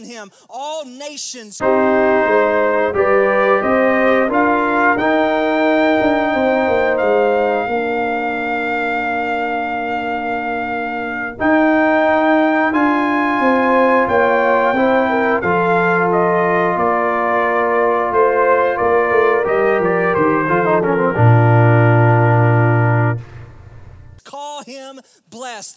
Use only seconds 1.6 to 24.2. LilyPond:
<<
  \new Staff \with { instrumentName = "trumpet" } { \time 4/4 \tempo 4 = 89 c''2 d''4 dis''4 | f''4 g''2. | f''1~ | f''2~ f''8 g''4.~ |
g''8 gis''2 g''4.~ | g''8 f''4 dis''4 d''4.~ | d''8 c''4 d''4 dis''8 d''8 c''8~ | c''8 ais'2.~ ais'8 | }
  \new Staff \with { instrumentName = "horn" } { \time 4/4 g'4 c''4 b'4 c''4 | ais'2. c''4~ | c''4 ais'2.~ | ais'1~ |
ais'4. c''4 cis''4 c''8 | ais'8 a'2 ais'4.~ | ais'8 c''4 ais'2~ ais'8 | a'4 f'2. | }
  \new Staff \with { instrumentName = "trombone" } { \time 4/4 dis'2 g'2 | f'4 dis'2.~ | dis'4 d'2.~ | d'2~ d'8 dis'4.~ |
dis'8 f'2. e'8~ | e'8 f'2.~ f'8~ | f'2~ f'8 g'4. | f'16 dis'16 cis'16 c'16 d'2. | }
  \new Staff \with { instrumentName = "tuba" } { \time 4/4 c'4 gis4 g4 c'4 | d'4 dis'4. d'8 c'8 ais8 | gis4 ais2.~ | ais2~ ais8 dis'4.~ |
dis'8 d'4 c'4 ais4 c'8~ | c'8 f2 ais4.~ | ais8 a4 ais8 a8 g8 f8 dis8 | f4 ais,2. | }
>>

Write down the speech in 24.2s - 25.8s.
call him blessed.